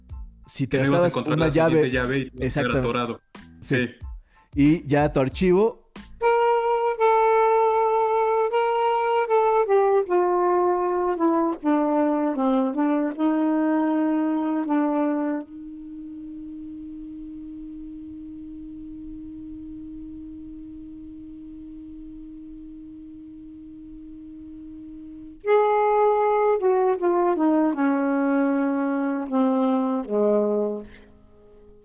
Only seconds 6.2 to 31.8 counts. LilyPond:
\new Staff \with { instrumentName = "saxophone" } { \time 4/4 \tempo 4 = 78 ais'4 a'2 ais'4 | a'8 g'8 f'4. e'8 d'4 | c'8 d'8 dis'2 d'4 | dis'1~ |
dis'1~ | dis'1~ | dis'4 gis'4. fis'8 f'8 dis'8 | cis'2 c'4 gis4 | }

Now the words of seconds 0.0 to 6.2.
si te Que no ibas a gastabas encontrar una la llave, llave y atorado. sí, Sí. y ya tu archivo